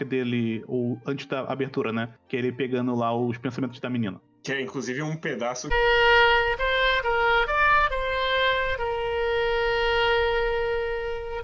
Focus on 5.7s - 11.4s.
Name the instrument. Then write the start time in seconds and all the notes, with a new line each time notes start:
oboe
5.70 A#4
6.58 C5
7.03 A#4
7.47 D5
7.90 C5
8.78 A#4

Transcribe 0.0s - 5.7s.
dele, ou antes da abertura, né? Que é ele pegando lá os pensamentos da menina. Que é inclusive um pedaço